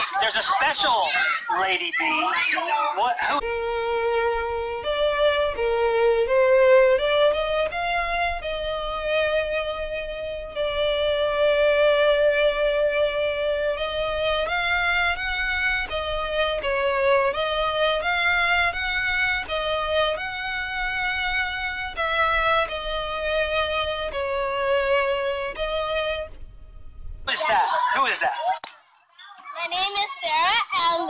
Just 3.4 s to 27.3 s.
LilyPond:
\new Staff \with { instrumentName = "violin" } { \time 4/4 \tempo 4 = 84 ais'2 d''4 ais'4 | c''4 d''8 dis''8 f''4 dis''4~ | dis''2 d''2~ | d''2~ d''8 dis''4 f''8~ |
f''8 fis''4 dis''4 cis''4 dis''8~ | dis''8 f''4 fis''4 dis''4 fis''8~ | fis''2 e''4 dis''4~ | dis''4 cis''2 dis''4 | }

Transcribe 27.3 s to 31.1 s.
is that? Who is that? My name is Sarah, and